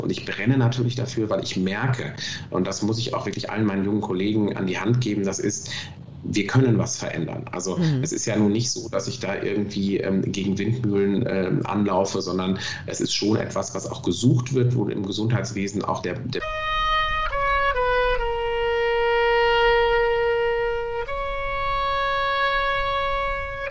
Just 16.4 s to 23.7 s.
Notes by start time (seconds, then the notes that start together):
16.40 D#5
17.31 C#5
17.74 B4
18.18 A#4
21.07 C#5